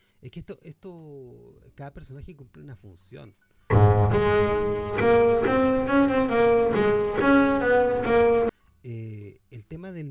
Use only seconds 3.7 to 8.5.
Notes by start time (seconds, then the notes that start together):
3.71 G#2
4.11 G#3
5.00 A#3
5.46 C4
5.87 C#4
6.09 C4
6.29 A#3
6.74 G#3
7.20 C#4
7.60 B3
8.05 A#3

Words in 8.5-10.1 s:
Eh, el tema del